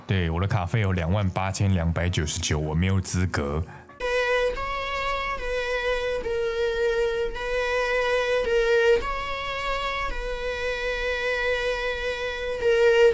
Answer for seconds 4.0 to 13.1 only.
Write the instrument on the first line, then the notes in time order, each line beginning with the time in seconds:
viola
4.00 B4
4.56 C#5
5.38 B4
6.24 A#4
7.35 B4
8.45 A#4
9.01 C#5
10.10 B4
12.61 A#4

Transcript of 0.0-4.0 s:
对，我的卡费有两万八千两百九十九，我没有资格